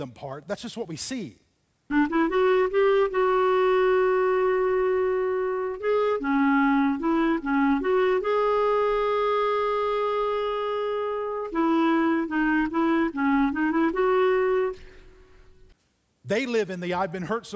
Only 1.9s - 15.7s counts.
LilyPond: \new Staff \with { instrumentName = "clarinet" } { \time 4/4 \tempo 4 = 150 d'8 e'8 fis'4 g'4 fis'4~ | fis'1~ | fis'4.~ fis'16 gis'4 cis'4~ cis'16~ | cis'8. e'4 cis'4 fis'4 gis'16~ |
gis'1~ | gis'1 | e'2 dis'4 e'4 | cis'4 dis'8 e'8 fis'2 | }